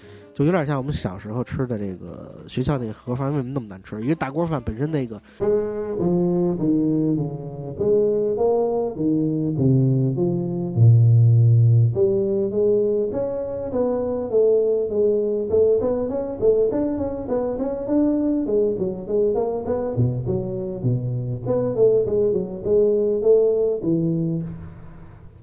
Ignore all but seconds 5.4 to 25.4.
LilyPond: \new Staff \with { instrumentName = "tuba" } { \time 4/4 \tempo 4 = 101 gis4 f4 dis4 cis4 | gis4 ais4 dis4 c4 | f4 ais,2 g4 | gis4 cis'4 b4 a4 |
gis4 a8 b8 cis'8 a8 d'8 cis'8 | b8 cis'8 d'4 gis8 fis8 gis8 ais8 | b8 b,8 fis4 b,4 b8 a8 | gis8 fis8 gis4 a4 e4 | }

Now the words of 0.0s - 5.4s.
就有点像我们小时候吃的这个学校那盒饭为什么那么难吃？一个大锅饭本身那个